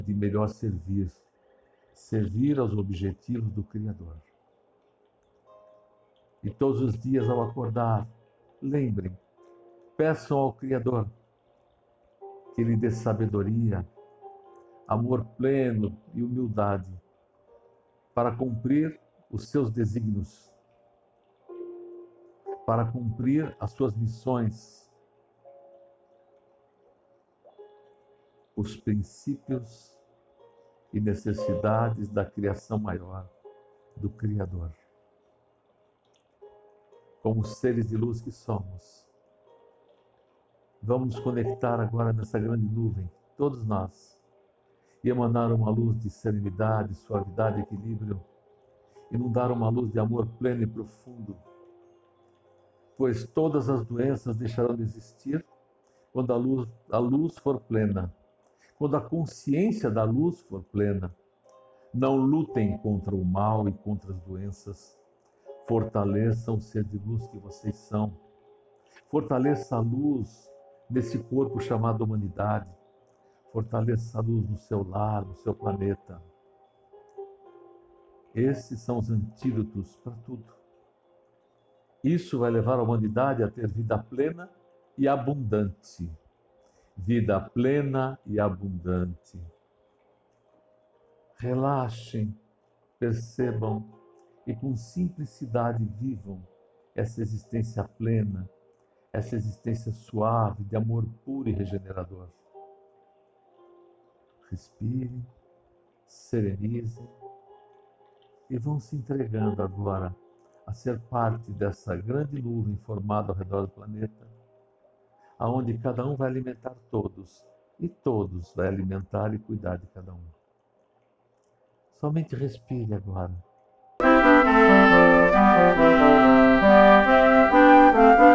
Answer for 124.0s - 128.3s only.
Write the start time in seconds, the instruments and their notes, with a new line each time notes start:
124.00 bassoon C4, clarinet E4, oboe G4, flute E5
124.21 bassoon B3, clarinet D4
124.41 bassoon A3, clarinet C4, oboe A4
124.67 bassoon G3
124.88 bassoon F3, flute D5
125.31 bassoon G3, clarinet B3, oboe G4
125.54 bassoon F3
125.75 bassoon E3, clarinet C4, flute E5
125.98 bassoon D3
126.20 bassoon C3
126.60 bassoon G3, clarinet B3, flute D5
127.03 clarinet C4, bassoon C4, flute E5
127.49 bassoon B3, clarinet D4, flute G5
127.91 bassoon A3, clarinet C4, flute F5
128.16 bassoon B3, clarinet D4